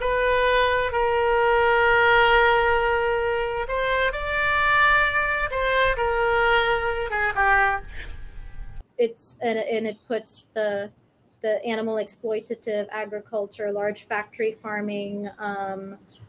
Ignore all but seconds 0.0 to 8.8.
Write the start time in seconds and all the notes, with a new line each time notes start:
0.00 B4
0.91 A#4
3.68 C5
4.12 D5
5.50 C5
5.96 A#4
7.10 G#4
7.35 G4